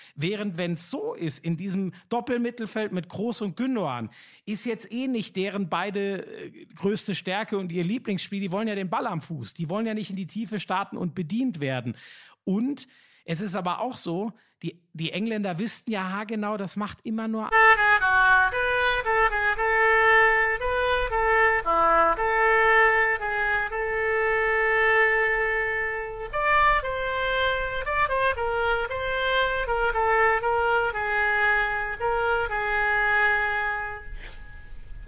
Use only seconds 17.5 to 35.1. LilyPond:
\new Staff \with { instrumentName = "oboe" } { \time 4/4 \tempo 4 = 116 a'8 gis'8 fis'4 b'4 a'8 gis'8 | a'2 b'4 a'4 | e'4 a'2 gis'4 | a'1~ |
a'4 d''4 c''2 | d''8 c''8 ais'4 c''4. ais'8 | a'4 ais'4 gis'2 | ais'4 gis'2. | }